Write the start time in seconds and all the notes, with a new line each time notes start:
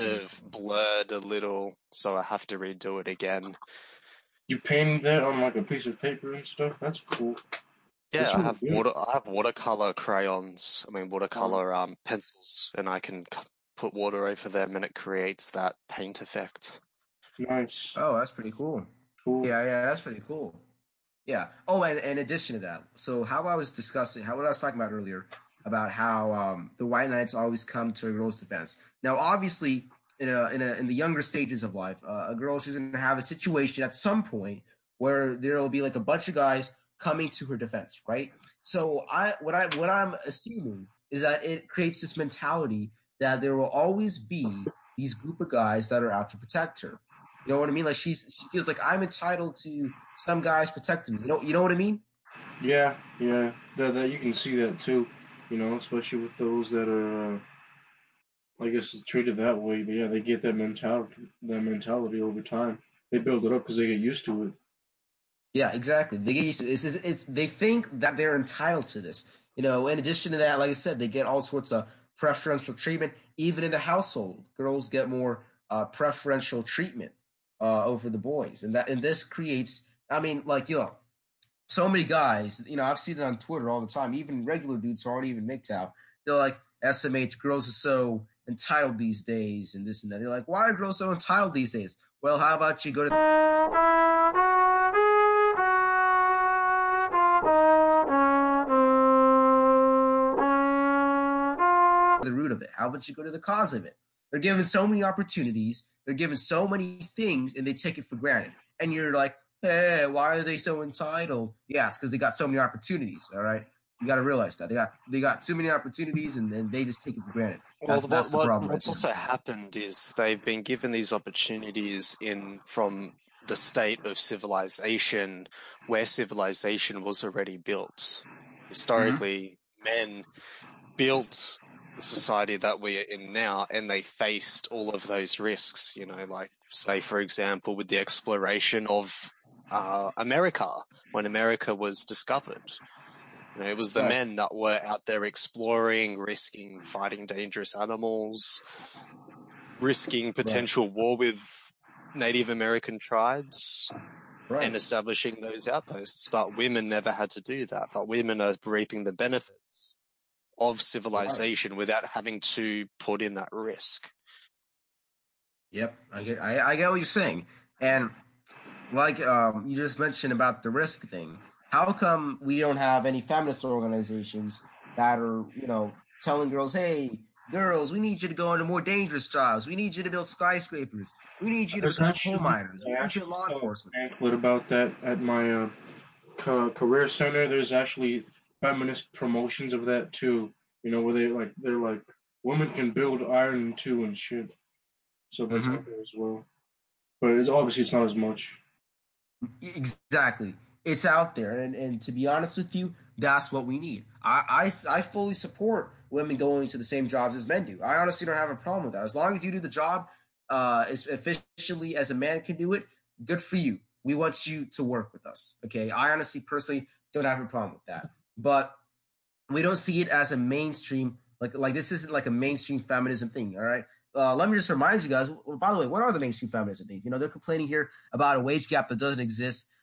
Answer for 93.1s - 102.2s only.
93.10 D#4
93.73 E4
94.34 F#4
94.92 G#4
95.56 F#4
97.11 F4
97.44 D#4
98.07 C#4
98.67 C4
100.38 C#4
101.58 F4